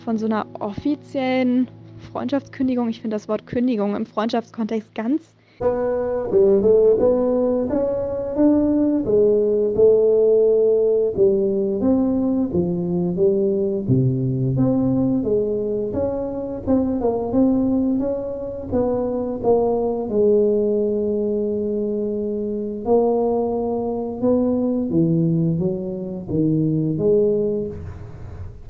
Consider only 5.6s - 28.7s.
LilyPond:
\new Staff \with { instrumentName = "tuba" } { \time 4/4 \tempo 4 = 87 b4 g8 a8 b4 cis'4 | d'4 gis4 a2 | g4 c'4 f4 g4 | c4 c'4 gis4 cis'4 |
c'8 ais8 c'4 cis'4 b4 | ais4 gis2.~ | gis4 ais2 b4 | e4 fis4 dis4 gis4 | }